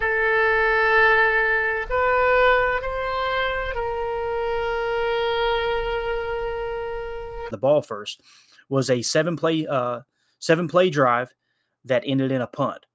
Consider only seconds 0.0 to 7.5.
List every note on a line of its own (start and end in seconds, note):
0.00 1.86 A4
1.89 2.81 B4
2.81 3.75 C5
3.75 7.50 A#4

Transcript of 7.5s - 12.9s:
the ball first, was a seven play, uh, seven play drive that ended in a punt.